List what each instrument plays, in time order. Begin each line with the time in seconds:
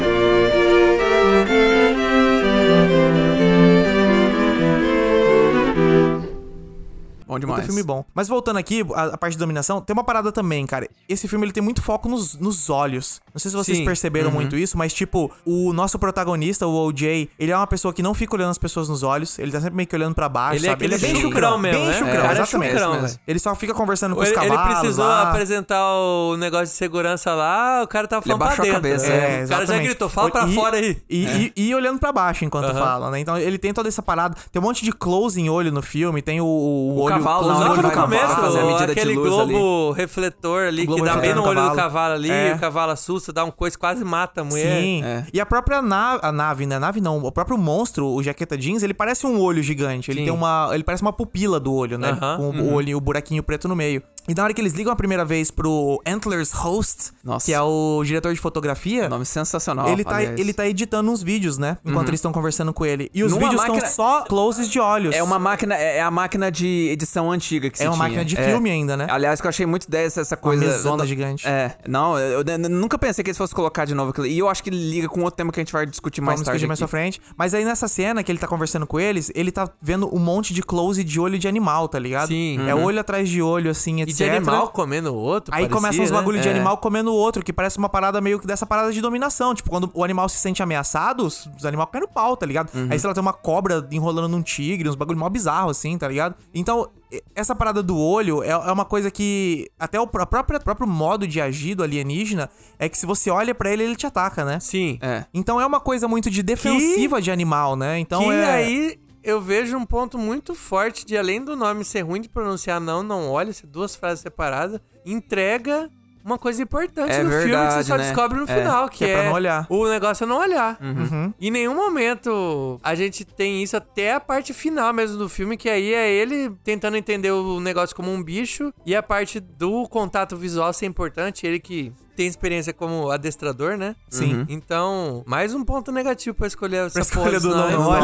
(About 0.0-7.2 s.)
0.00 cello A#2, viola A#3, violin F4 D5
0.50 cello A#3, viola F4, violin A#4
0.98 cello A3, viola G4, violin E5
1.22 cello G3
1.45 cello A3, viola C4, violin A4 F5
1.73 cello B3
1.92 cello C4, violin G4 E5
2.41 cello G3, viola B3, violin D5
2.66 cello F3
2.88 cello E3, viola C4, violin C5
3.14 violin D5
3.37 cello F3, violin A4
3.84 cello G3, viola B3, violin G4
4.07 violin F4
4.30 cello G#3, violin E4
4.58 cello E3
4.79 cello A3, violin C5
5.06 viola A3
5.26 cello D#3, violin F#4
5.51 viola B3, violin B4
5.61 viola C4, violin A4
5.74 cello E3, viola B3, violin E4 G4